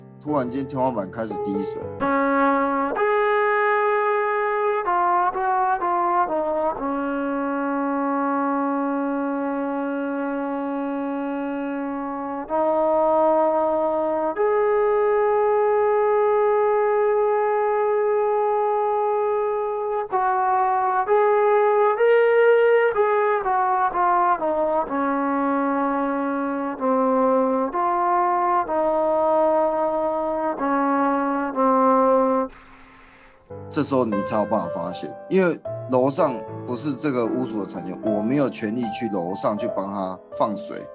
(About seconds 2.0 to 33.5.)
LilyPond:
\new Staff \with { instrumentName = "trombone" } { \time 4/4 \tempo 4 = 63 cis'4 gis'2 f'8 fis'8 | f'8 dis'8 cis'2.~ | cis'2. dis'4~ | dis'4 gis'2.~ |
gis'2. fis'4 | gis'4 ais'4 gis'8 fis'8 f'8 dis'8 | cis'2 c'4 f'4 | dis'2 cis'4 c'4 | }